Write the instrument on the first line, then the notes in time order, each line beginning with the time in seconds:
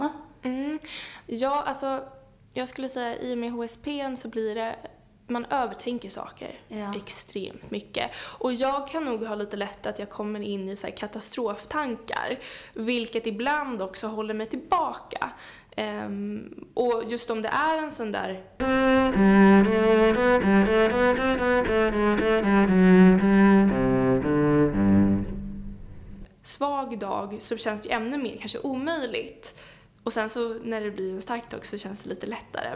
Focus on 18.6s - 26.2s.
cello
18.60 C4
19.15 G3
19.64 A3
20.15 B3
20.43 G3
20.65 A3
20.90 B3
21.17 C4
21.38 B3
21.67 A3
21.92 G#3
22.19 A3
22.43 G3
22.67 F#3
23.19 G3
23.70 C3
24.22 D3
24.72 G2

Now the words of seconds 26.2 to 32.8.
svag dag så känns det ju ännu mer kanske omöjligt. Och sen så när det blir en stark dag så känns det lite lättare.